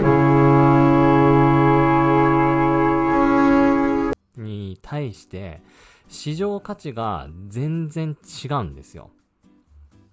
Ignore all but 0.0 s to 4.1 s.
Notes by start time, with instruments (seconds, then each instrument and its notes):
0.00 double bass C#3, clarinet E4, flute G#4 C#5
3.10 double bass C#4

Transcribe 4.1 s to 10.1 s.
に対して、市場価値が全然違うんですよ。